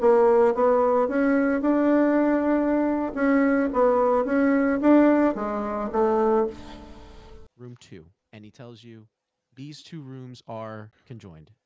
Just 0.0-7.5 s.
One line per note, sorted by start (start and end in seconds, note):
0.00 0.54 A#3
0.54 1.08 B3
1.08 1.61 C#4
1.61 3.12 D4
3.14 3.69 C#4
3.73 4.25 B3
4.25 4.80 C#4
4.81 5.35 D4
5.35 5.90 G#3
5.92 6.47 A3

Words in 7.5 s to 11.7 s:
room two. And he tells you these two rooms are conjoined.